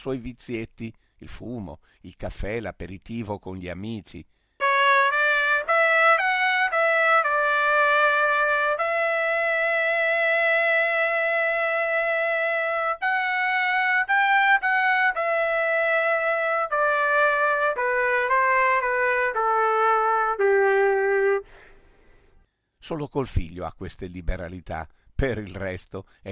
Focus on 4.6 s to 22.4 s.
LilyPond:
\new Staff \with { instrumentName = "trumpet" } { \time 4/4 \tempo 4 = 114 cis''4 d''4 e''4 fis''4 | e''4 d''2. | e''1~ | e''1 |
fis''2 g''4 fis''4 | e''2. d''4~ | d''4 b'4 c''4 b'4 | a'2 g'2 | }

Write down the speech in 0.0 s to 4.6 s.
suoi vizietti, il fumo, il caffè, l'aperitivo con gli amici.